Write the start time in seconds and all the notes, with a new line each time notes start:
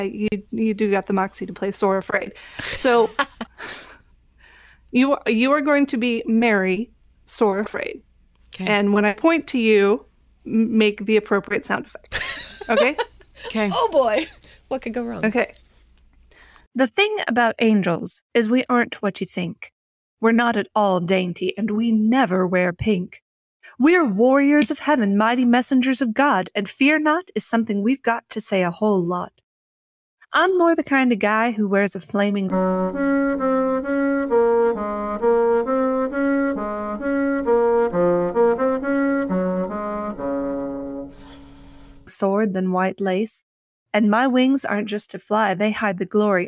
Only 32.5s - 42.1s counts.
32.50 F#3
32.92 C#4
33.38 C4
33.82 C#4
34.29 A#3
34.74 G#3
35.20 A#3
35.64 C4
36.10 C#4
36.55 G#3
36.98 C#4
37.45 A#3
37.91 F3
38.33 A#3
38.57 C4
38.81 C#4
39.28 F#3
39.68 G#3
40.17 C#3